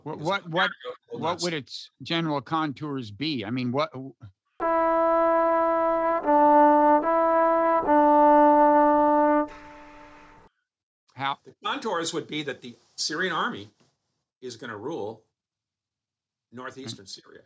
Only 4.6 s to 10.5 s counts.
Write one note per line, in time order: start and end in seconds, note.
4.60 6.22 E4
6.23 7.01 D4
7.01 7.82 E4
7.85 9.48 D4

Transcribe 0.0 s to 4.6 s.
What what what, what would its general contours be? I mean, what